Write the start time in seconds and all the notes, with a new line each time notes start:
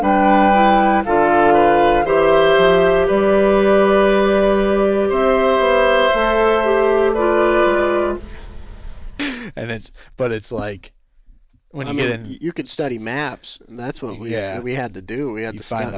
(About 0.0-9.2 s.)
0.00 G3 D4 B4 G5
0.53 E4
1.04 D3 F4 A4 F5
1.53 B4
2.04 E3 G4 C5 E5
2.57 F3
3.07 G3 B4 D5
5.08 C4 C5 E5
5.58 B3
6.13 A3 A4
6.64 G4
7.12 F4 B4 D5
7.65 G#3